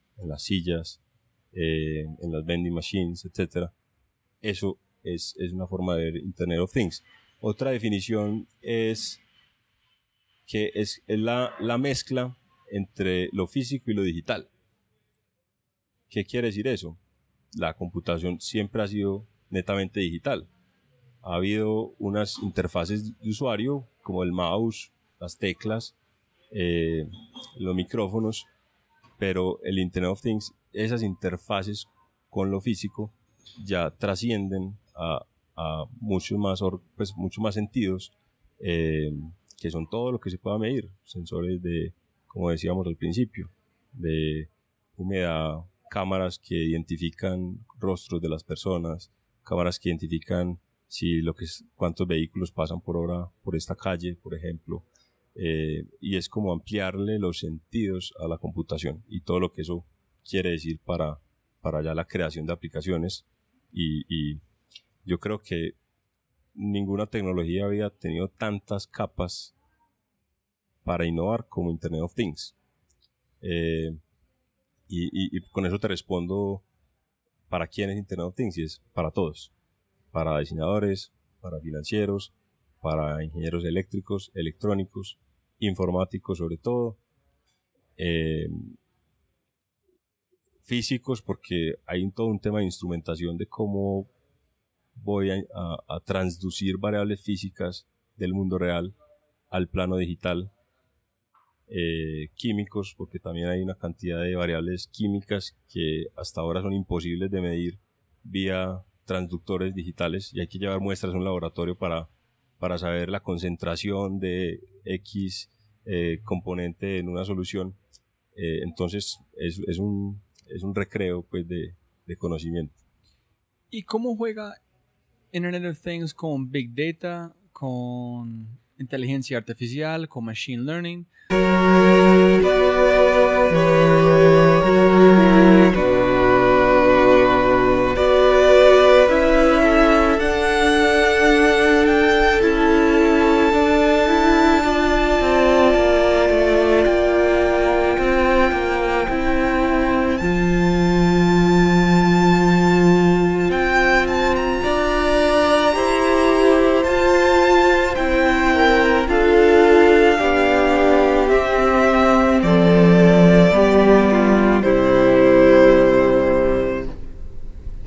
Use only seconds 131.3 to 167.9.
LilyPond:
<<
  \new Staff \with { instrumentName = "violin" } { \time 4/4 \tempo 4 = 54 cis''4 d''4 cis''2 | b'2 d''4 e''4 | fis''4. g''8 a''2~ | a''2 g''2~ |
g''4 a''2. | g''8 a''16 ais''2~ ais''16 a''4 | g''4 f''2 e''4 | d''2 c''2 | }
  \new Staff \with { instrumentName = "violin" } { \time 4/4 ais'4 b'2 ais'4 | fis'2 b'4. a'8~ | a'1 | d''2. c''4~ |
c''1~ | c''4 d''4 c''2~ | c''8 ais'8 a'4 g'2 | a'4 g'8 f'8 e'2 | }
  \new Staff \with { instrumentName = "viola" } { \time 4/4 fis'2 g'4 fis'8 e'8 | d'2 fis'4 e'4 | d'2 e'4 d'8 e'8 | f'1 |
e'4 f'2.~ | f'2 g'4 f'4 | e'4 f'4 d'4 c'4~ | c'4 b4 g2 | }
  \new Staff \with { instrumentName = "cello" } { \time 4/4 fis4 b4 e4 fis4 | b,2 b4 cis'4 | d'2 cis'4 d'4~ | d'8 c'8 ais8 a8 ais4 c'8 ais8 |
c'4 f2. | c'4 d'4 e'4 f'4 | c'4 d'4 b4 c'4 | f4 g4 c2 | }
>>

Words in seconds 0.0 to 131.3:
en las sillas, eh, en las vending machines, etc. Eso es, es una forma de Internet of Things. Otra definición es que es, la, la mezcla entre lo físico y lo digital. ¿Qué quiere decir eso? La computación siempre ha sido netamente digital. Ha habido unas interfaces de usuario como el mouse, las teclas, eh, los micrófonos, pero el Internet of Things, esas interfaces con lo físico ya trascienden a, a muchos más, pues, sentidos, eh, que son todo lo que se pueda medir, sensores de, como decíamos al principio, de humedad, cámaras que identifican rostros de las personas, cámaras que identifican si lo que es, cuántos vehículos pasan por hora por esta calle, por ejemplo, eh, y es como ampliarle los sentidos a la computación y todo lo que eso quiere decir para, para ya la creación de aplicaciones y, y yo creo que ninguna tecnología había tenido tantas capas para innovar como Internet of Things. Eh, y, y, con eso te respondo para quién es Internet of Things y es para todos, para diseñadores, para financieros, para ingenieros eléctricos, electrónicos, informáticos sobre todo, eh, físicos porque hay todo un tema de instrumentación de cómo voy a, transducir variables físicas del mundo real al plano digital, eh, químicos porque también hay una cantidad de variables químicas que hasta ahora son imposibles de medir vía transductores digitales y hay que llevar muestras a un laboratorio para para saber la concentración de X eh, componente en una solución. Eh, entonces es, es, un, es un recreo pues, de, de conocimiento. ¿Y cómo juega Internet of Things con Big Data, con inteligencia artificial, con Machine Learning?